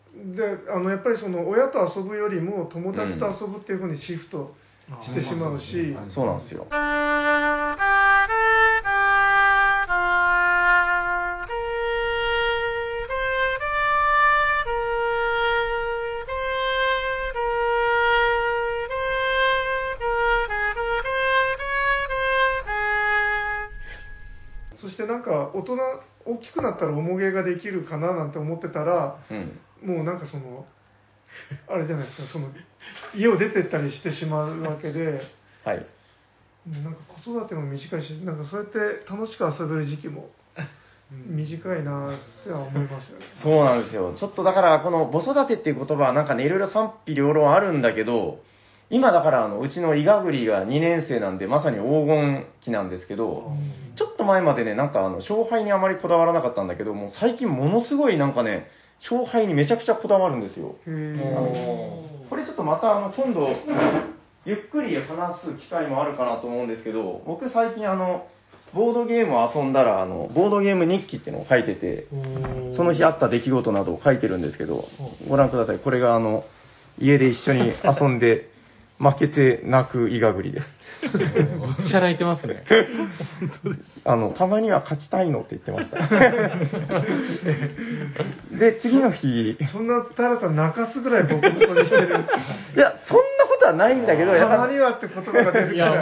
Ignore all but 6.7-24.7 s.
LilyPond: \new Staff \with { instrumentName = "oboe" } { \time 4/4 \tempo 4 = 113 d'2 g'4 a'4 | g'2 f'2~ | f'4 ais'2. | c''4 d''2 ais'4~ |
ais'2 c''2 | ais'2. c''4~ | c''4 ais'4 gis'8 ais'8 c''4 | cis''4 c''4 gis'2 | }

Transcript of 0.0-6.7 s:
で、あの、やっぱりその、親と遊ぶよりも友達と遊ぶっていうふうにシフトしてしまうし、そうなんですよ。